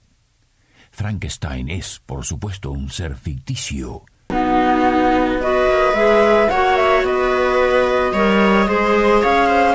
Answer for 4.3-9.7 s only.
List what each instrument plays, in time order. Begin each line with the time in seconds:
4.30 cello B3, clarinet B3, viola D#4, flute F#4
5.40 clarinet F#4, viola B4, flute D#5
5.67 cello A#3
5.93 cello G#3, clarinet G#4, flute E5
6.49 cello A#3, clarinet F#4, viola C#5, flute F#5
6.75 flute E5
7.03 cello B3, viola B4, flute D#5
8.13 cello G3, clarinet A#4, viola C#5
8.66 cello G#3, clarinet G#4, viola C5
9.22 cello C#4, viola C#5, flute F5
9.46 viola C5